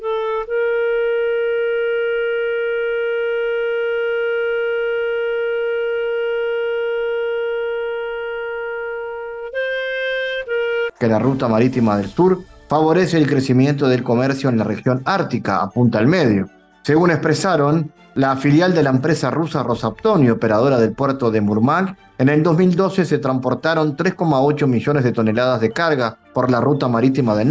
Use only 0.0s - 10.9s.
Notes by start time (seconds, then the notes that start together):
0.00 A4
0.46 A#4
9.52 C5
10.46 A#4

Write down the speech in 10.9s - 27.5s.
que la ruta marítima del sur favorece el crecimiento del comercio en la región ártica, apunta al medio. Según expresaron, la filial de la empresa rusa Rosaptoni, operadora del puerto de Murmansk, en el 2012 se transportaron 3,8 millones de toneladas de carga por la ruta marítima del